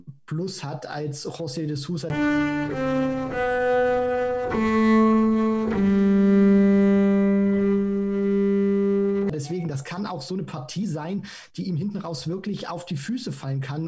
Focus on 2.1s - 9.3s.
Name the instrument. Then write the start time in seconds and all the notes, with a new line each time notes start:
double bass
2.10 D4
2.71 C4
3.32 B3
4.52 A3
5.73 G3